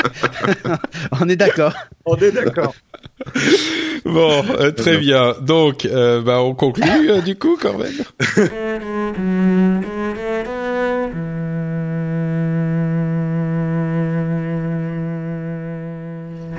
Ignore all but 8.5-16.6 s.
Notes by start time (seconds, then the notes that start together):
8.50 A3
8.81 G#3
9.17 F#3
9.84 G#3
10.15 A3
10.45 B3
11.12 E3